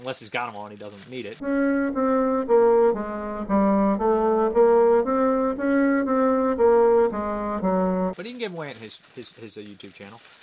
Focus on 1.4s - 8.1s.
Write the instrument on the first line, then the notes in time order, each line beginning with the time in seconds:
bassoon
1.40 C#4
1.94 C4
2.47 A#3
2.93 G#3
3.48 G3
3.98 A3
4.54 A#3
5.03 C4
5.57 C#4
6.05 C4
6.57 A#3
7.11 G#3
7.61 F#3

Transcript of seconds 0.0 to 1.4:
Unless he's got them on, he doesn't need it.